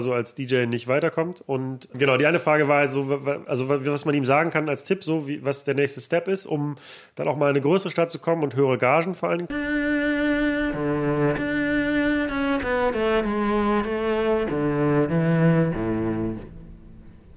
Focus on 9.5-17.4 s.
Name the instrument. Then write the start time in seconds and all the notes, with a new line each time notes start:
cello
9.50 D4
10.73 D3
11.37 D4
12.29 C#4
12.62 B3
12.93 A3
13.24 G#3
13.84 A3
14.49 D3
15.09 E3
15.74 A2